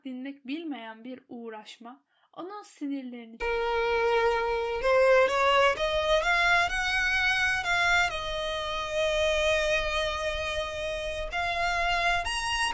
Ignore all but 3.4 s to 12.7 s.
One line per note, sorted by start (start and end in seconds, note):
3.40 4.81 A#4
4.81 5.28 C5
5.28 5.75 C#5
5.76 6.23 D#5
6.23 6.69 F5
6.69 7.63 F#5
7.63 8.10 F5
8.10 11.29 D#5
11.32 12.24 F5
12.24 12.72 A#5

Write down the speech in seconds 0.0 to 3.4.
dinmek bilmeyen bir uğraşma onun sinirlerini